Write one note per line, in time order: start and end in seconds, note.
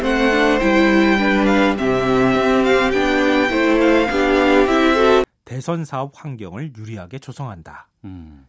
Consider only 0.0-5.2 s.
0.00 0.60 A3
0.00 0.29 C4
0.00 1.17 C5
0.00 0.59 F#5
0.31 0.60 D4
0.59 1.78 G3
0.59 1.18 E4
0.59 1.45 G5
1.18 1.76 D4
1.18 1.76 B4
1.45 1.74 F5
1.76 2.35 C3
1.76 2.93 C4
1.76 3.50 G4
1.76 2.64 E5
2.35 2.92 C4
2.64 2.91 F5
2.91 3.50 B3
2.91 3.48 D4
2.91 3.78 G5
3.48 4.08 A3
3.48 4.07 E4
3.48 4.08 C5
3.80 4.67 F5
4.10 4.66 B3
4.10 4.68 D4
4.10 4.94 G4
4.66 5.24 C4
4.66 4.96 E4
4.66 5.24 E5
4.94 5.24 F#4
4.94 5.23 A4